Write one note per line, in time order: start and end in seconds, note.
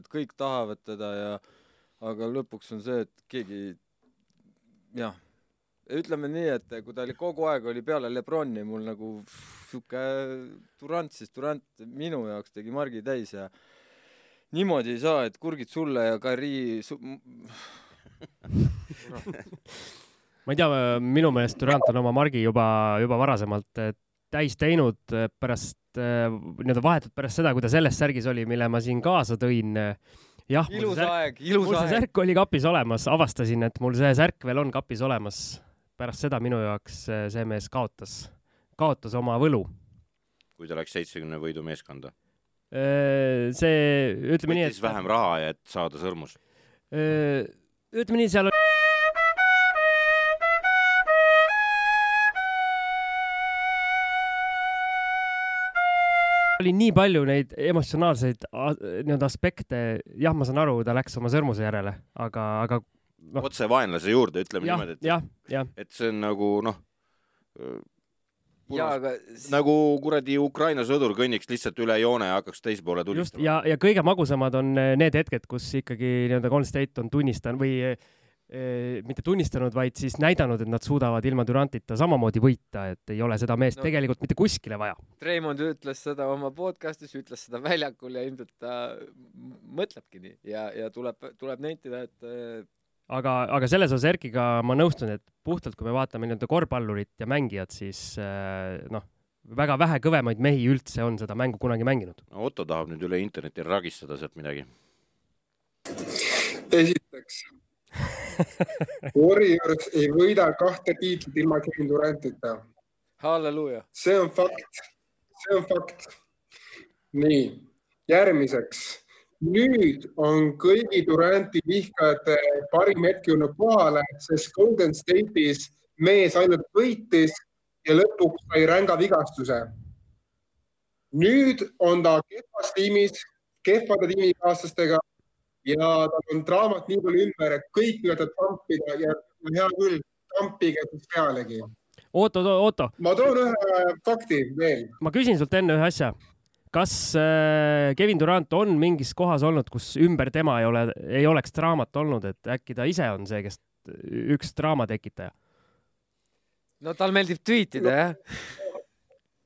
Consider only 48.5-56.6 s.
48.50 49.14 D#5
49.15 49.36 E5
49.36 49.74 F#5
49.74 50.38 D#5
50.41 50.62 E5
50.62 51.05 F#5
51.06 51.48 D#5
51.48 52.33 G#5
52.34 55.74 F#5
55.74 56.59 F5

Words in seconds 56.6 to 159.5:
oli nii palju neid emotsionaalseid nii-öelda aspekte, jah, ma saan aru, ta läks oma sõrmuse järele, aga, aga no. otse vaenlase juurde, ütleme ja, niimoodi, et et see on nagu noh, jaa, aga nagu kuradi Ukraina sõdur kõnniks lihtsalt üle joone ja hakkaks teise poole tulistama. ja, ja kõige magusamad on need hetked, kus ikkagi nii-öelda Golden State on tunnistanud või eh, mitte tunnistanud, vaid siis näidanud, et nad suudavad ilma Durantita samamoodi võita, et ei ole seda meest no, tegelikult mitte kuskile vaja. Treimond ütles seda oma podcast'is, ütles seda väljakul ja ilmselt ta mõtlebki nii ja, ja tuleb, tuleb nentida, et eh, aga, aga selles osas Erkiga ma nõustun, et puhtalt, kui me vaatame nii-öelda korvpallurit ja mängijat, siis eh, noh, väga vähe kõvemaid mehi üldse on seda mängu kunagi mänginud no,. Otto tahab nüüd üle interneti ragistada sealt midagi. esiteks Warriors ei võida kahte tiitlit ilma Kevin Durantita. halleluuja. see on fakt, see on fakt. nii, järgmiseks. Nüüd on kõigi Duranti vihkajate parim hetk jõudnud kohale, sest Golden State'is mees ainult võitis ja lõpuks sai ränga vigastuse. nüüd on ta kehvas tiimis, kehvade tiimikaaslastega ja tal on draamat nii palju ümber, et kõik võivad tampida ja hea küll, tampige siis pealegi. oota, oota. ma toon ühe fakti veel. ma küsin sult enne ühe asja. Kas äh, Kevin Durant on mingis kohas olnud, kus ümber tema ei ole, ei oleks draamat olnud, et äkki ta ise on see, kes üks draama tekitaja? no tal meeldib tweetida no., jah.